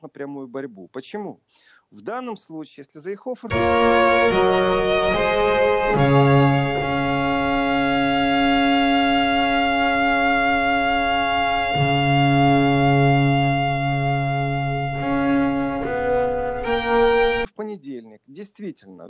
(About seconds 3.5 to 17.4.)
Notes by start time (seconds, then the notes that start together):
3.50 A#3 F4 A#4 C#5
4.30 F#3 F#4 D#5
5.13 G#3 G#4 C5
5.94 C#3 C#5 F5
6.76 C#4 G#4
11.74 C#3
15.00 C#4
15.84 B3
16.63 A#3 A#4 G5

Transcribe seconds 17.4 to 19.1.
в понедельник действительно